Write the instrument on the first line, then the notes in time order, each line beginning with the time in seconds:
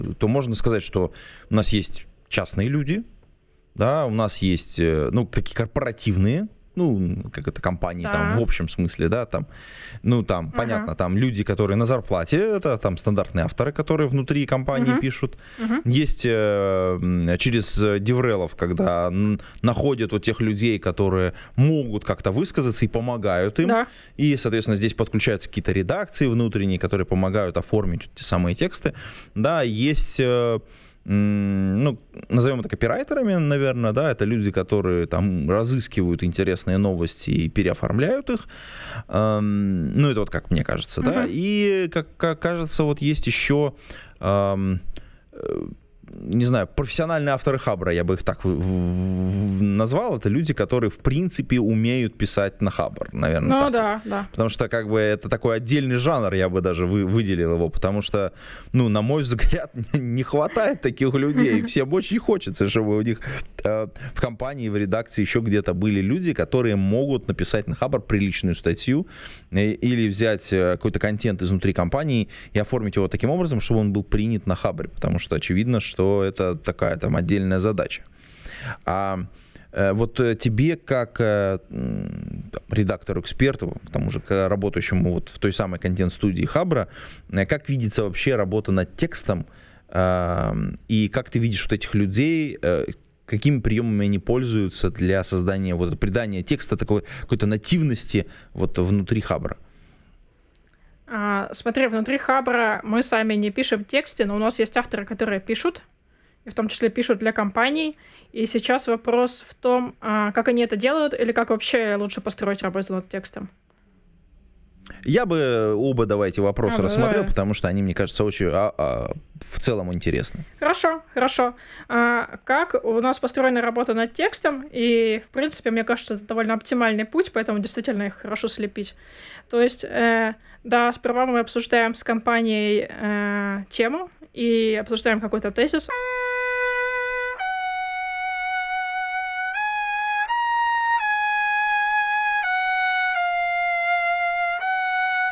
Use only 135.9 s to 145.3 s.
trumpet
135.90 B4
137.39 F#5
139.54 G#5
140.28 A#5
140.99 G#5
142.43 F#5
143.15 F5
144.60 F#5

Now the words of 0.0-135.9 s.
то можно сказать, что у нас есть частные люди, да, у нас есть, э, ну, такие корпоративные, ну, как это, компании там Так. в общем смысле, да, там, ну, там, Ага. понятно, там люди, которые на зарплате, это там стандартные авторы, которые внутри компании Мгм. пишут. Мгм. Есть э, через э, деврелов, когда находят вот тех людей, которые могут как-то высказаться и помогают им. Да. И, соответственно, здесь подключаются какие-то редакции внутренние, которые помогают оформить те самые тексты. Да, есть, э, ну, назовем это копирайтерами, наверное, да, это люди, которые там разыскивают интересные новости и переоформляют их. Эм, Ну, это вот как мне кажется, да. Мгм. И, как, как кажется, вот есть еще эм, э, не знаю, профессиональные авторы Хабра, я бы их так назвал, это люди, которые, в принципе, умеют писать на Хабр, наверное. Ну так. да, да. Потому что, как бы, это такой отдельный жанр, я бы даже вы, выделил его, потому что, ну, на мой взгляд, не хватает таких людей. Всем очень хочется, чтобы у них э, в компании, в редакции еще где-то были люди, которые могут написать на Хабр приличную статью э, или взять э, какой-то контент изнутри компании и оформить его таким образом, чтобы он был принят на Хабре, потому что очевидно, что это такая там отдельная задача. А э, вот э, тебе, как э, там, редактору-эксперту, к тому же работающему вот в той самой контент-студии Хабра, как видится вообще работа над текстом, э, и как ты видишь вот этих людей, какими приемами они пользуются для создания вот придания текста такой какой-то нативности вот внутри Хабра? А, смотри, внутри Хабра мы сами не пишем тексты, но у нас есть авторы, которые пишут, и в том числе пишут для компаний. И сейчас вопрос в том, а, как они это делают, или как вообще лучше построить работу над текстом. Я бы оба давайте вопросы А, рассмотрел, давай. потому что они, мне кажется, очень а, а, в целом интересны. Хорошо, хорошо. А, как у нас построена работа над текстом, и, в принципе, мне кажется, это довольно оптимальный путь, поэтому действительно их хорошо слепить. То есть, э, да, сперва мы обсуждаем с компанией э, тему и обсуждаем какой-то тезис,